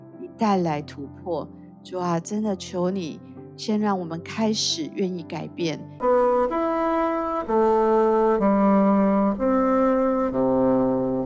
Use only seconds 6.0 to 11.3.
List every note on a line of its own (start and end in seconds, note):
6.00 6.48 B3
6.49 7.44 E4
7.47 8.39 A3
8.39 9.34 G3
9.38 10.31 C4
10.31 11.26 C3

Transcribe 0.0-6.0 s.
你带来突破。主啊，真的求你先让我们开始愿意改变，